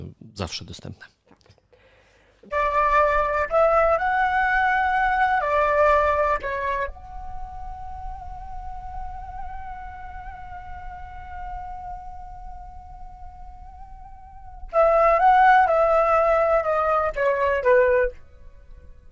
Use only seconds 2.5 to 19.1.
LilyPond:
\new Staff \with { instrumentName = "flute" } { \time 4/4 \tempo 4 = 123 d''2 e''4 fis''4~ | fis''2 d''2 | cis''4 fis''2.~ | fis''1~ |
fis''1~ | fis''1~ | fis''4 e''4 fis''4 e''4~ | e''4 dis''4 cis''4 b'4 | }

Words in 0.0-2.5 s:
zawsze dostępne. W